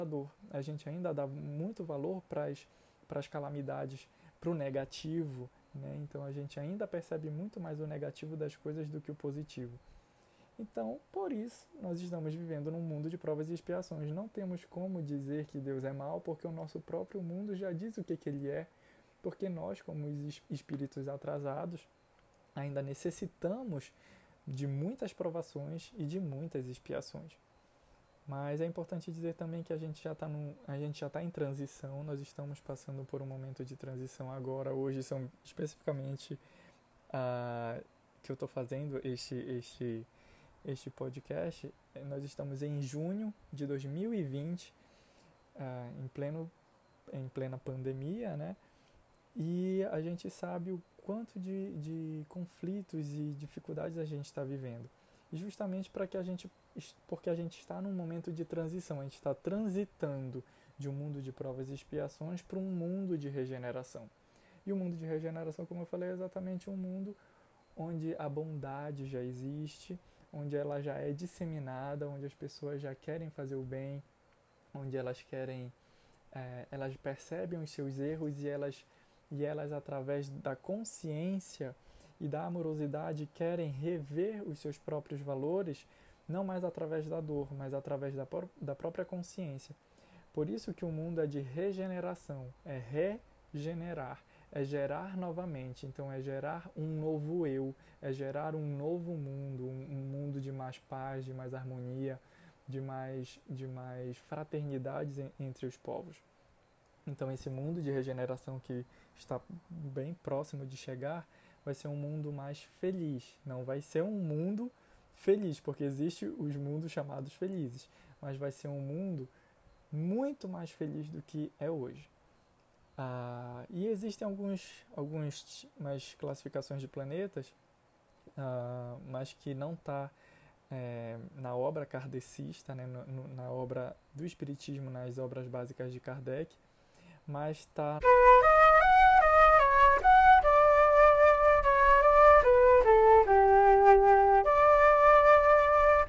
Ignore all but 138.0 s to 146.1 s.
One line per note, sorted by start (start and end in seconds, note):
138.03 138.41 B4
138.41 138.80 D#5
138.80 139.20 F#5
139.20 139.59 D#5
139.59 139.99 C#5
140.02 140.42 F#5
140.42 141.63 D5
141.63 142.02 C#5
142.02 142.42 D5
142.43 142.83 B4
142.84 143.24 A4
143.26 144.44 G4
144.44 146.05 D5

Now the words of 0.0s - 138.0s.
a dor, a gente ainda dá muito valor para as calamidades, para o negativo. Né? Então a gente ainda percebe muito mais o negativo das coisas do que o positivo. Então, por isso, nós estamos vivendo num mundo de provas e expiações. Não temos como dizer que Deus é mal, porque o nosso próprio mundo já diz o que, que ele é porque nós, como espíritos atrasados, ainda necessitamos de muitas provações e de muitas expiações. Mas é importante dizer também que a gente já está a gente já está em transição, nós estamos passando por um momento de transição agora. Hoje são especificamente uh, que eu estou fazendo este este este podcast. Nós estamos em junho de 2020, uh, ah, em pleno em plena pandemia, né? E a gente sabe o quanto de, de conflitos e dificuldades a gente está vivendo. Justamente para que a gente, porque a gente está num momento de transição, a gente está transitando de um mundo de provas e expiações para um mundo de regeneração. E o mundo de regeneração, como eu falei, é exatamente um mundo onde a bondade já existe, onde ela já é disseminada, onde as pessoas já querem fazer o bem, onde elas querem, é, elas percebem os seus erros e elas, e elas através da consciência e da amorosidade querem rever os seus próprios valores, não mais através da dor, mas através da, da própria consciência. Por isso que o mundo é de regeneração, é regenerar, é gerar novamente. Então é gerar um novo eu, é gerar um novo mundo, um mundo de mais paz, de mais harmonia, de mais, de mais fraternidades entre os povos. Então esse mundo de regeneração que está bem próximo de chegar vai ser um mundo mais feliz. Não vai ser um mundo feliz, porque existe os mundos chamados felizes, mas vai ser um mundo muito mais feliz do que é hoje. Ah, e existem alguns, algumas mais classificações de planetas, ah, mas que não está é, na obra kardecista, né, no, na obra do Espiritismo, nas obras básicas de Kardec, mas está